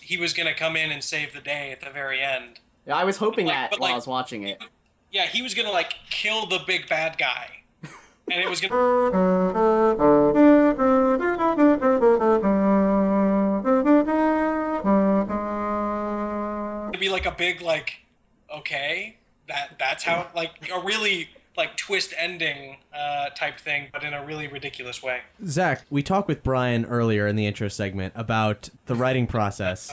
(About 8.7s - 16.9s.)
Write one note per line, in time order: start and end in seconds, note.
8.70 9.11 B3
9.12 9.53 F#3
9.53 9.94 A3
9.98 10.33 D3
10.33 10.74 D4
10.77 11.18 C4
11.18 11.37 F4
11.37 11.56 E4
11.56 11.77 D4
11.80 12.00 C4
12.00 12.18 A#3
12.18 12.39 A3
12.41 13.63 G3
13.63 13.83 C4
13.83 14.04 D4
14.05 14.83 D#4
14.83 15.24 G3
15.28 16.92 G#3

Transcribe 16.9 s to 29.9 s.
to be like a big like, okay, that that's how like a really like twist ending uh, type thing, but in a really ridiculous way. Zach, we talked with Brian earlier in the intro segment about the writing process.